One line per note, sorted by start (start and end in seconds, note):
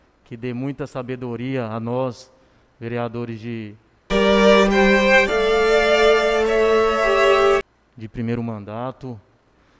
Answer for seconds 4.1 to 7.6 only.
4.10 5.27 G3
4.10 5.27 G4
4.10 4.66 A#4
4.10 4.68 D5
4.70 5.26 C5
4.70 5.28 G5
5.26 7.61 A3
5.26 7.03 A4
5.26 6.43 D5
5.26 6.45 F5
6.45 7.61 C#5
6.45 7.61 E5
7.03 7.61 G4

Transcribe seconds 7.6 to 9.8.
de primeiro mandato.